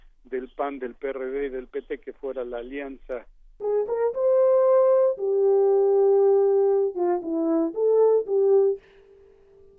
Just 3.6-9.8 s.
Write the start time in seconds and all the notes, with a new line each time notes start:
3.60 G#4
3.88 A#4
4.14 C5
5.17 G4
6.95 F4
7.22 E4
7.74 A4
8.26 G4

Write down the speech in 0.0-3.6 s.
del PAN, del PRD y del PT, que fuera la alianza